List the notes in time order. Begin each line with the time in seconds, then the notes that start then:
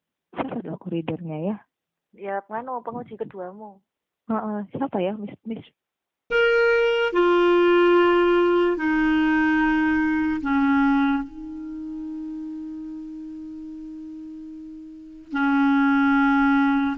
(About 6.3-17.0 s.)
6.30 A#4
7.12 F4
8.77 D#4
10.41 C#4
11.23 D#4
15.32 C#4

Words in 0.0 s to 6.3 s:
Siapa dulu aku readernya ya? Ya mana penguji keduamu. Heeh, siapa ya? Miss Miss